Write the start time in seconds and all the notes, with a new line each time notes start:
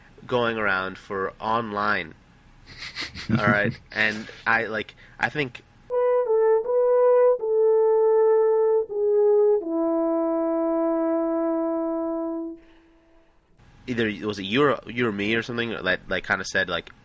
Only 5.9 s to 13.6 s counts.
5.90 B4
6.26 A4
6.64 B4
7.39 A4
8.89 G#4
9.61 E4